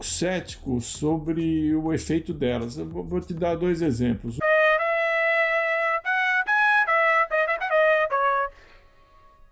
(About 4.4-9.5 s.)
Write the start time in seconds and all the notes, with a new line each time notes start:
4.40 D#5
4.78 E5
6.04 F#5
6.46 G#5
6.86 E5
7.30 D#5
7.47 E5
7.60 F#5
7.70 D#5
8.10 C#5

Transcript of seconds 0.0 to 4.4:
cético sobre o efeito delas. Eu vou te dar dois exemplos.